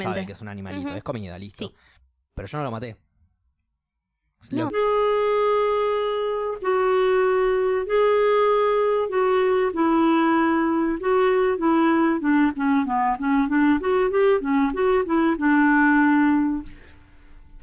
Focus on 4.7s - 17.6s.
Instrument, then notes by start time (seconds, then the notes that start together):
clarinet
4.70 G#4
6.61 F#4
7.86 G#4
9.09 F#4
9.73 E4
11.00 F#4
11.57 E4
12.20 D4
12.56 C#4
12.85 B3
13.18 C#4
13.48 D4
13.80 F#4
14.10 G4
14.40 C#4
14.73 F#4
15.05 E4
15.37 D4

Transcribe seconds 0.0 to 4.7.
sabe que es un animalito, es comida, listo. Sí. Pero yo no lo maté. Lo No.